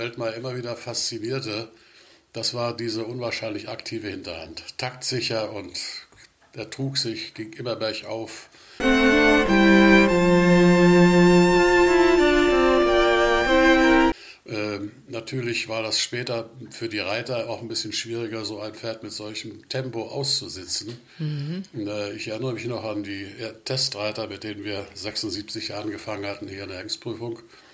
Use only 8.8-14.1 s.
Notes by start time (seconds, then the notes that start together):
8.80 A3 C4 C5 F#5
9.11 D4
9.47 G3 E4 G5
10.08 F3 F4 A5
11.56 F4
11.87 E4
12.18 D4 D5
12.50 C4
12.81 A#3 G5
13.45 C4 E4 C5
13.82 A#4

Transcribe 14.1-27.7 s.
Ähm, natürlich war das später für die Reiter auch ein bisschen schwieriger, so ein Pferd mit solchem Tempo auszusitzen. Mhm. Äh, ich erinnere mich noch an die Testreiter, mit denen wir 76 angefangen hatten hier in der Hengstprüfung.